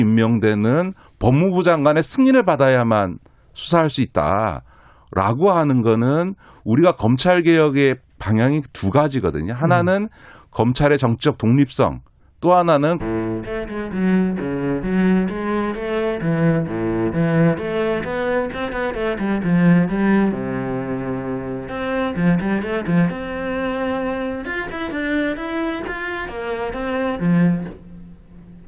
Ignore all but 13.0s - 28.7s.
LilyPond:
\new Staff \with { instrumentName = "cello" } { \time 4/4 \tempo 4 = 131 a,4 a8 gis8 fis4 cis4 | fis4 gis4 a4 e4 | a,4 e4 a4 b4 | c'8 b8 a8 g8 f4 g4 |
c2. c'4 | f8 g8 a8 f8 c'2~ | c'4 f'8 e'8 d'4 e'4 | f'4 ais4 c'4 f4 | }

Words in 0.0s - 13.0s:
임명되는 법무부 장관의 승인을 받아야만 수사할 수 있다라고 하는 거는 우리가 검찰 개혁의 방향이 두 가지거든요. 하나는 검찰의 정치적 독립성, 또 하나는